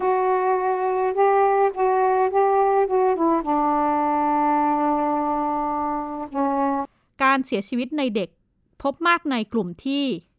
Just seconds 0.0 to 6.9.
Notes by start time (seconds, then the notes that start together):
0.00 F#4
1.13 G4
1.74 F#4
2.30 G4
2.86 F#4
3.15 E4
3.42 D4
6.29 C#4